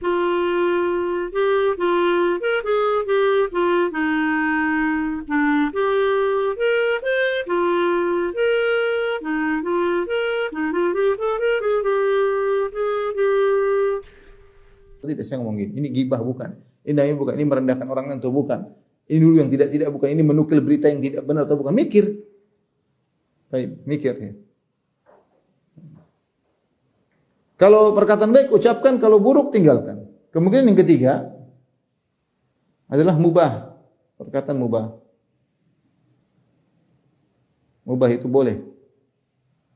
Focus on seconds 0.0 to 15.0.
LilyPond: \new Staff \with { instrumentName = "clarinet" } { \time 4/4 \tempo 4 = 137 f'2. g'4 | f'4. ais'8 gis'4 g'4 | f'4 dis'2. | d'4 g'2 ais'4 |
c''4 f'2 ais'4~ | ais'4 dis'4 f'4 ais'4 | dis'8 f'8 g'8 a'8 ais'8 gis'8 g'4~ | g'4 gis'4 g'2 | }